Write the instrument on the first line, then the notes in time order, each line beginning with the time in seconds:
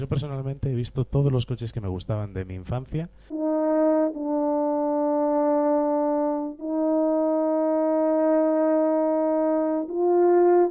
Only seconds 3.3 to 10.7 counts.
horn
3.30 D#4
4.14 D4
6.59 D#4
9.88 F4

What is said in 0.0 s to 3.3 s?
Yo personalmente he visto todos los coches que me gustaban de mi infancia,